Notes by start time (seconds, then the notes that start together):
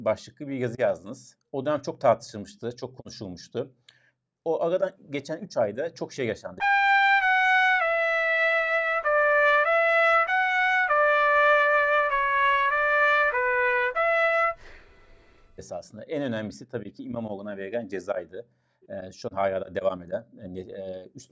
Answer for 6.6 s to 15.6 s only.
6.60 G5
7.21 F#5
7.80 E5
9.04 D5
9.65 E5
10.27 F#5
10.88 D5
12.10 C#5
12.70 D5
13.32 B4
13.95 E5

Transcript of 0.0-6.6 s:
başlıklı bir yazı yazdınız. O dönem çok tartışılmıştı, çok konuşulmuştu. O aradan geçen 3 ayda çok şey yaşandı